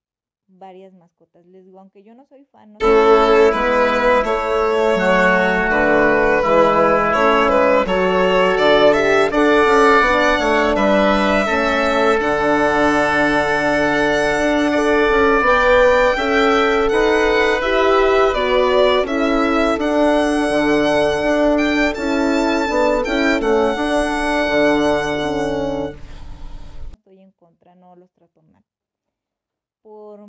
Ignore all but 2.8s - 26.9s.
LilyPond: <<
  \new Staff \with { instrumentName = "violin" } { \time 4/4 \tempo 4 = 83 a'4 b'4 cis''2 | b'2 cis''8 b'8 cis''4 | d''8 e''8 fis''2 e''4~ | e''4 fis''2.~ |
fis''4. g''2 fis''8~ | fis''8 e''4 d''4 e''4 fis''8~ | fis''2 g''8 a''4. | g''8 fis''2.~ fis''8 | }
  \new Staff \with { instrumentName = "oboe" } { \time 4/4 e'2. fis'4~ | fis'4 e'2 a'4~ | a'4 d''4. cis''8 b'4 | a'1~ |
a'8 d''2 e''4 b'8~ | b'2~ b'8 a'4.~ | a'1~ | a'1 | }
  \new Staff \with { instrumentName = "horn" } { \time 4/4 cis'4 b4 a2~ | a4 gis4 cis'4 fis'4~ | fis'8 g'8 a'4 d'2 | cis'4 d'2.~ |
d'8 a'4 b'4 a'4.~ | a'8 g'4 fis'4 e'4 d'8~ | d'2~ d'8 e'4 d'8 | e'8 cis'8 d'2 cis'4 | }
  \new Staff \with { instrumentName = "bassoon" } { \time 4/4 a4 gis4 a4 fis4 | d4 e4 a8 gis8 fis4 | d4 d'8 cis'8 b8 a8 g4 | a4 d2. |
d'4 cis'8 b4 cis'4 dis'8~ | dis'8 e'4 b4 cis'4 d'8~ | d'8 d4 d'4 cis'4 b8 | cis'8 a8 d'4 d2 | }
>>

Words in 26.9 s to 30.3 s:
estoy en contra, no los trato mal. Por